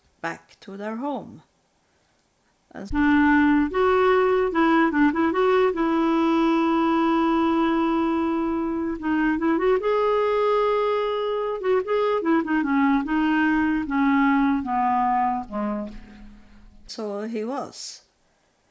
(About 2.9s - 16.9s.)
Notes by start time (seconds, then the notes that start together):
2.92 D4
3.70 F#4
4.51 E4
4.91 D4
5.13 E4
5.32 F#4
5.73 E4
8.99 D#4
9.38 E4
9.57 F#4
9.80 G#4
11.61 F#4
11.84 G#4
12.22 E4
12.44 D#4
12.62 C#4
13.04 D#4
13.86 C#4
14.63 B3
15.48 G#3